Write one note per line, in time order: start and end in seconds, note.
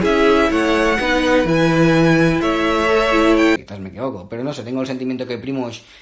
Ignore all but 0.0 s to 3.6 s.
0.00 0.50 C#4
0.00 0.95 E4
0.00 0.48 G#4
0.00 0.52 E5
0.50 0.98 A3
0.50 0.98 C#5
0.50 1.47 F#5
0.99 1.44 B3
0.99 1.45 D#4
0.99 2.41 B4
1.44 2.40 E3
1.44 2.87 E4
1.44 2.40 G#5
2.40 3.56 A3
2.40 3.56 C#5
2.40 3.36 E5
2.87 3.11 A4
3.11 3.56 E4
3.37 3.56 G5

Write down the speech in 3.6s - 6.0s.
quizás me equivoco. Pero no sé, tengo el sentimiento que Primos